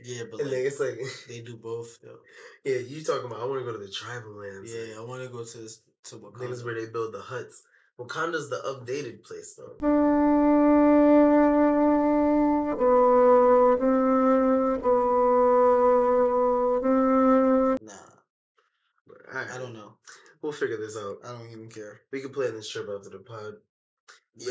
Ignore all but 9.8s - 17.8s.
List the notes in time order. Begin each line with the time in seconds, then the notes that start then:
9.80 D4
12.77 B3
13.78 C4
14.82 B3
16.81 C4